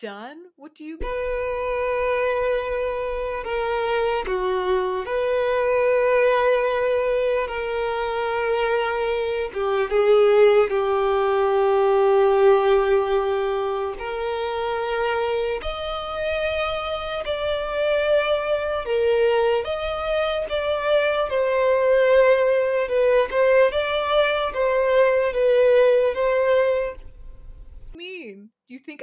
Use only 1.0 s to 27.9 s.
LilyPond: \new Staff \with { instrumentName = "violin" } { \time 4/4 \tempo 4 = 74 b'2. ais'4 | fis'4 b'2. | ais'2~ ais'8 g'8 gis'4 | g'1 |
ais'2 dis''2 | d''2 ais'4 dis''4 | d''4 c''2 b'8 c''8 | d''4 c''4 b'4 c''4 | }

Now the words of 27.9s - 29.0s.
mean do you think